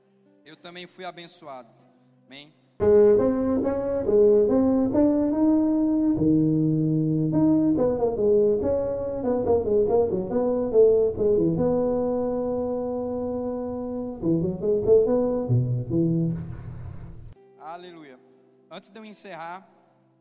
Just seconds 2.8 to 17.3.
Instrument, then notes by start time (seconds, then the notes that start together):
tuba
2.80 G#3
3.18 C4
3.63 C#4
4.06 G#3
4.48 C4
4.93 D4
5.31 D#4
6.17 D#3
7.32 D#4
7.77 B3
7.99 A#3
8.17 G#3
8.62 C#4
9.23 B3
9.45 A#3
9.64 G#3
9.88 A#3
10.10 F#3
10.29 B3
10.71 A3
11.17 G#3
11.37 E3
11.57 B3
14.22 E3
14.41 F#3
14.61 G#3
14.85 A3
15.06 B3
15.48 B2
15.90 E3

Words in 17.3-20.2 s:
Aleluia. Antes de eu encerrar,